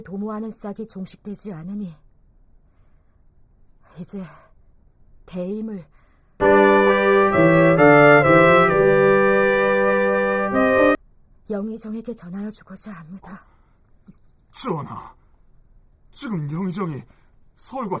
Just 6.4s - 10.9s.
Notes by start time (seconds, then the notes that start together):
6.40 G3 D4 B4 D5
6.88 G4
7.31 E3 C#5 E5
7.76 D3 A4 D5 F5
8.20 E3 G4 C5 E5
8.47 F3
8.68 G3 B4 D5
10.52 C4 C5 D#5
10.77 D4